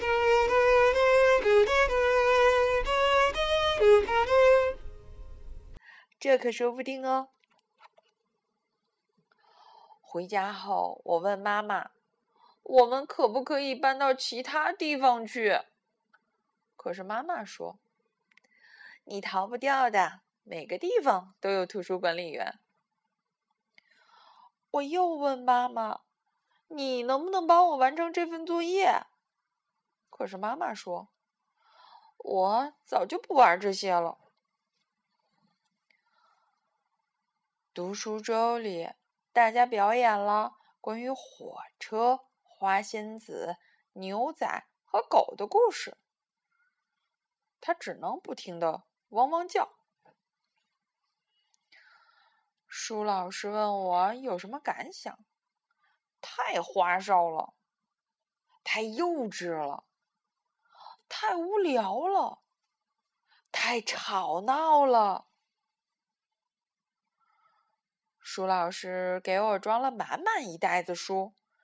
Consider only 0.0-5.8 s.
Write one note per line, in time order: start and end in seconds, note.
0.00 0.48 A#4
0.48 0.93 B4
0.93 1.41 C5
1.43 1.66 G#4
1.66 1.88 C#5
1.88 2.83 B4
2.85 3.32 C#5
3.34 3.80 D#5
3.80 4.03 G#4
4.06 4.26 A#4
4.26 4.74 C5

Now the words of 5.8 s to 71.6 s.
：“这可说不定哦。”回家后，我问妈妈。我们可不可以搬到其他地方去？可是妈妈说：“你逃不掉的，每个地方都有图书管理员。”我又问妈妈：“你能不能帮我完成这份作业？”可是妈妈说：“我早就不玩这些了。”读书周里，大家表演了关于火车。花仙子、牛仔和狗的故事，他只能不停的汪汪叫。舒老师问我有什么感想？太花哨了，太幼稚了，太无聊了，太吵闹了。舒老师给我装了满满一袋子书。